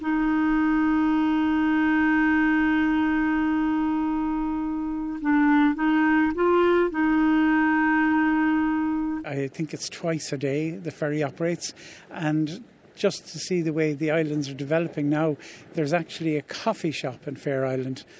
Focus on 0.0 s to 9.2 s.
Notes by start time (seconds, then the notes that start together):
0.00 D#4
5.21 D4
5.75 D#4
6.34 F4
6.90 D#4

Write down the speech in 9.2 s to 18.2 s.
I think it's twice a day the ferry operates, and just to see the way the islands are developing now, there's actually a coffee shop in Fair Island.